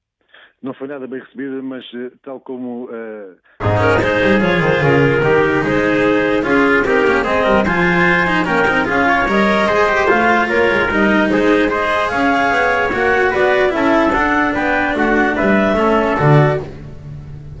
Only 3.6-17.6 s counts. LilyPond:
<<
  \new Staff \with { instrumentName = "clarinet" } { \time 4/4 \tempo 4 = 148 gis'8 ais'8 c''4 cis''8 c''8 ais'4~ | ais'4 c''2 gis'4 | ais'4 dis''4 gis''2 | g''4 f''4 dis''2 |
f''4 cis''4 dis''4 c''4 | dis''4 f''2 fis''4 | d''4 e''4 fis''4 g''4 | fis''4 e''2 d''4 | }
  \new Staff \with { instrumentName = "trumpet" } { \time 4/4 dis'4 gis'2. | g'4 gis'2 f'4 | g'4 gis'8 ais'8 c''2 | ais'4 gis'8 cis''4. c''4~ |
c''4 ais'2 gis'4 | c''4 cis''2. | b'4 a'2 b'4 | fis'4 b'4 a'2 | }
  \new Staff \with { instrumentName = "cello" } { \time 4/4 c'8 cis'8 dis'4 f'2 | dis'2. f'4 | dis'8 cis'8 c'4 f'4. dis'8 | cis'8 dis'8 f'4 ais'4 gis'8 g'8 |
f'2 dis'2 | gis'2. fis'4~ | fis'4 e'4 d'2~ | d'2 cis'4 fis'4 | }
  \new Staff \with { instrumentName = "double bass" } { \time 4/4 gis,4 gis8 g8 f8 dis8 cis4 | dis4 gis2 cis'4 | c'8 ais8 gis8 g8 f2 | ais8 c'8 cis'4 g4 gis4 |
a4 ais8 gis8 g4 gis4~ | gis4 cis'4 b4 ais4 | b4 cis'4 d'4 b4 | a4 g4 a4 d4 | }
>>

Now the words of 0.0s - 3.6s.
Não foi nada bem recebida, mas uh, tal como uh,